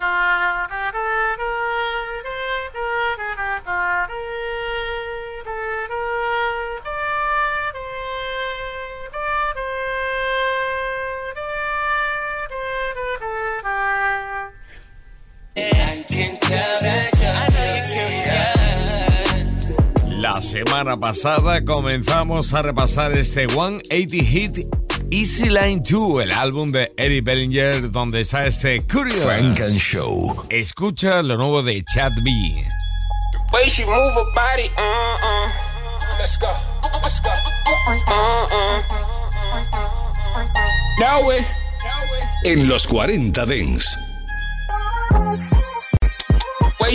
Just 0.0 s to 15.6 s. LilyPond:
\new Staff \with { instrumentName = "oboe" } { \time 4/4 \tempo 4 = 132 f'4. g'8 a'4 ais'4~ | ais'4 c''4 ais'4 gis'8 g'8 | f'4 ais'2. | a'4 ais'2 d''4~ |
d''4 c''2. | d''4 c''2.~ | c''4 d''2~ d''8 c''8~ | c''8 b'8 a'4 g'2 | }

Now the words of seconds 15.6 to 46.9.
I can tell that you're La semana pasada comenzamos a repasar este 180 hit Easy Line 2, el álbum de Eric Bellinger, donde está este Curious. Frank and Show. Escucha lo nuevo de Chad B. The way she move her body, uh uh. Let's go, let's go, uh uh. En los 40 Dents. Way